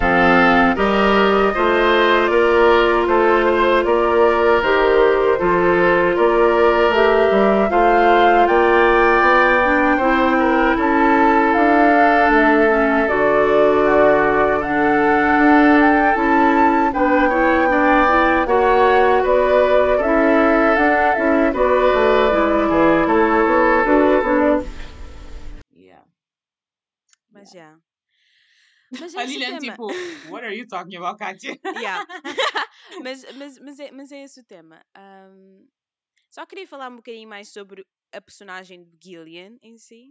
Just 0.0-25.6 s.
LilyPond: <<
  \new Staff \with { instrumentName = "flute" } { \time 4/4 \tempo 4 = 78 f''4 dis''2 d''4 | c''4 d''4 c''2 | d''4 e''4 f''4 g''4~ | g''2 a''4 f''4 |
e''4 d''2 fis''4~ | fis''8 g''8 a''4 g''2 | fis''4 d''4 e''4 fis''8 e''8 | d''2 cis''4 b'8 cis''16 d''16 | }
  \new Staff \with { instrumentName = "oboe" } { \time 4/4 a'4 ais'4 c''4 ais'4 | a'8 c''8 ais'2 a'4 | ais'2 c''4 d''4~ | d''4 c''8 ais'8 a'2~ |
a'2 fis'4 a'4~ | a'2 b'8 cis''8 d''4 | cis''4 b'4 a'2 | b'4. gis'8 a'2 | }
  \new Staff \with { instrumentName = "clarinet" } { \time 4/4 c'4 g'4 f'2~ | f'2 g'4 f'4~ | f'4 g'4 f'2~ | f'8 d'8 e'2~ e'8 d'8~ |
d'8 cis'8 fis'2 d'4~ | d'4 e'4 d'8 e'8 d'8 e'8 | fis'2 e'4 d'8 e'8 | fis'4 e'2 fis'8 d'8 | }
  \new Staff \with { instrumentName = "bassoon" } { \time 4/4 f4 g4 a4 ais4 | a4 ais4 dis4 f4 | ais4 a8 g8 a4 ais4 | b4 c'4 cis'4 d'4 |
a4 d2. | d'4 cis'4 b2 | ais4 b4 cis'4 d'8 cis'8 | b8 a8 gis8 e8 a8 b8 d'8 b8 | }
>>